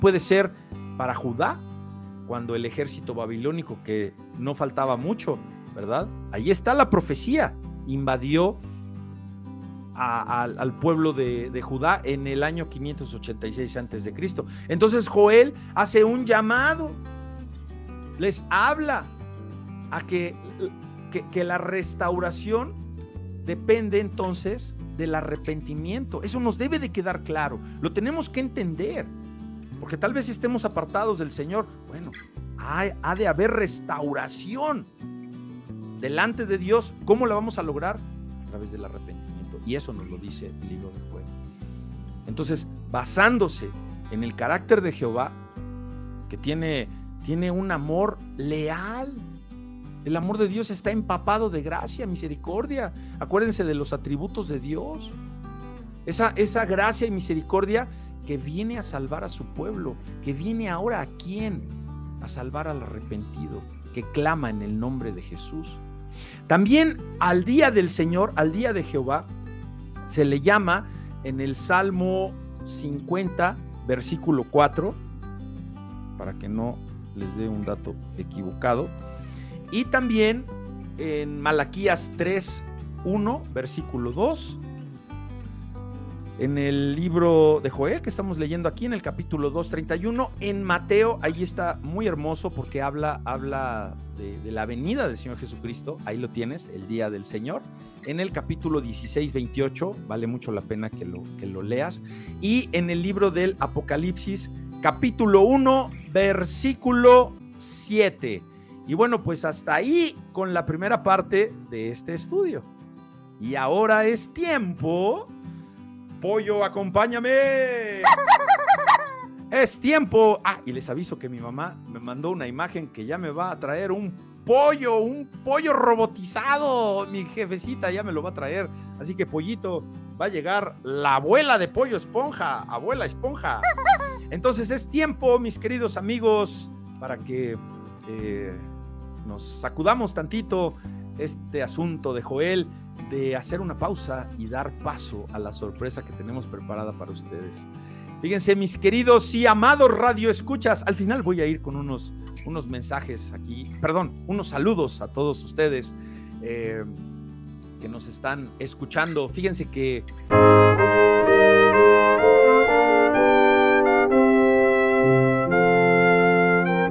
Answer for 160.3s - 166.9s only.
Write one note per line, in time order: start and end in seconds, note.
160.30 160.77 G#2
160.30 160.75 C4
160.30 160.78 D#4
160.30 160.77 G#4
160.77 161.24 G#3
160.77 162.42 D#4
160.77 161.25 G#4
160.77 161.24 C5
161.25 161.72 G3
161.25 161.73 A#4
161.25 161.72 D#5
161.72 162.19 G#3
161.72 162.20 G#4
161.72 162.17 C5
162.17 162.66 A3
162.17 162.63 C5
162.17 163.12 F5
162.42 162.66 C4
162.63 163.13 A#3
162.63 164.09 D4
162.63 162.87 A#4
162.87 163.10 G#4
163.13 164.09 B3
163.13 165.48 G4
163.13 163.84 G5
163.85 164.08 F5
164.09 166.91 C4
164.09 165.02 C4
164.09 165.50 E5
165.02 165.46 C3
165.46 166.87 F3
165.46 166.66 A4
165.46 166.65 F5
166.65 166.90 A#4
166.65 166.89 G5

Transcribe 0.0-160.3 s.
puede ser para Judá, cuando el ejército babilónico, que no faltaba mucho, ¿verdad? Ahí está la profecía, invadió al pueblo de, de, Judá en el año 586 antes de Cristo. Entonces Joel hace un llamado, les habla a que que, la restauración depende entonces del arrepentimiento. Eso nos debe de quedar claro. Lo tenemos que entender. Porque tal vez estemos apartados del Señor. Bueno, ha, de haber restauración delante de Dios. ¿Cómo la vamos a lograr? A través del arrepentimiento. Y eso nos lo dice el libro del juego. Entonces, basándose en el carácter de Jehová, que tiene, tiene un amor leal el amor de Dios está empapado de gracia, misericordia. Acuérdense de los atributos de Dios. Esa, esa gracia y misericordia que viene a salvar a su pueblo, que viene ahora a quién? A salvar al arrepentido, que clama en el nombre de Jesús. También al día del Señor, al día de Jehová, se le llama en el Salmo 50, versículo 4, para que no les dé un dato equivocado, y también en Malaquías 3, 1, versículo 2. En el libro de Joel que estamos leyendo aquí en el capítulo 2, 31. En Mateo, ahí está muy hermoso porque habla, de, la venida del Señor Jesucristo. Ahí lo tienes, el día del Señor. En el capítulo 16, 28, vale mucho la pena que lo, que lo leas. Y en el libro del Apocalipsis, capítulo 1, versículo 7. Y bueno, pues hasta ahí con la primera parte de este estudio. Y ahora es tiempo. Pollo, acompáñame. Es tiempo. Ah, y les aviso que mi mamá me mandó una imagen que ya me va a traer un pollo, un pollo robotizado. Mi jefecita ya me lo va a traer. Así que, pollito, va a llegar la abuela de pollo esponja, abuela esponja. Entonces es tiempo, mis queridos amigos, para que eh, nos sacudamos tantito este asunto de Joel, de hacer una pausa y dar paso a la sorpresa que tenemos preparada para ustedes. Fíjense, mis queridos y amados radio escuchas, al final voy a ir con unos, unos mensajes aquí, perdón, unos saludos a todos ustedes eh, que nos están escuchando. Fíjense que